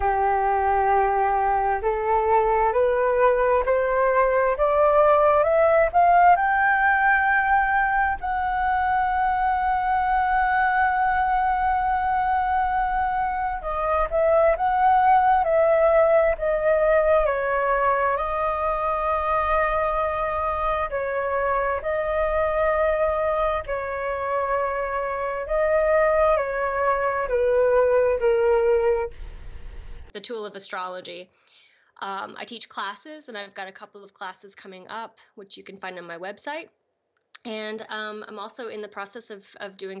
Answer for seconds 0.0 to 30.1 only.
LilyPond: \new Staff \with { instrumentName = "flute" } { \time 4/4 \tempo 4 = 66 g'2 a'4 b'4 | c''4 d''4 e''8 f''8 g''4~ | g''4 fis''2.~ | fis''2. dis''8 e''8 |
fis''4 e''4 dis''4 cis''4 | dis''2. cis''4 | dis''2 cis''2 | dis''4 cis''4 b'4 ais'4 | }